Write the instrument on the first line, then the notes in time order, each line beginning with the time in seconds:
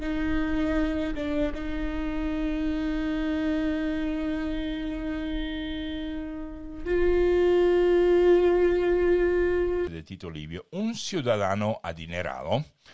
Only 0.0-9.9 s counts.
viola
0.00 D#4
1.14 D4
1.54 D#4
6.84 F4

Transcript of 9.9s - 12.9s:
de Tito Livio, un ciudadano adinerado